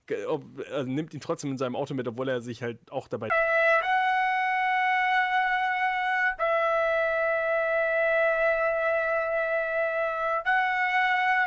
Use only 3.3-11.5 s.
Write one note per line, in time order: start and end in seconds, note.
3.30 3.81 E5
3.82 6.36 F#5
6.38 10.45 E5
10.45 11.46 F#5